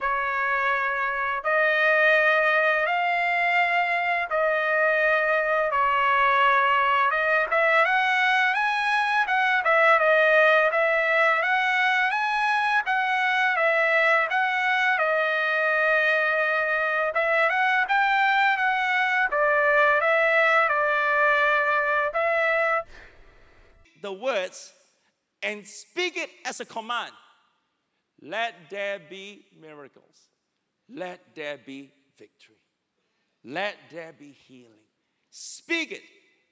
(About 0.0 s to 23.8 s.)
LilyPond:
\new Staff \with { instrumentName = "trumpet" } { \time 4/4 \tempo 4 = 84 cis''2 dis''2 | f''2 dis''2 | cis''2 dis''8 e''8 fis''4 | gis''4 fis''8 e''8 dis''4 e''4 |
fis''4 gis''4 fis''4 e''4 | fis''4 dis''2. | e''8 fis''8 g''4 fis''4 d''4 | e''4 d''2 e''4 | }